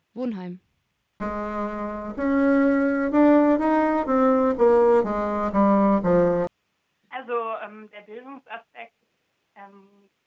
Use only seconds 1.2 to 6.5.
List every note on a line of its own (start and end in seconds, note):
1.20 2.14 G#3
2.16 3.11 C#4
3.11 3.59 D4
3.59 4.06 D#4
4.06 4.54 C4
4.58 5.03 A#3
5.03 5.51 G#3
5.52 6.00 G3
6.03 6.47 F3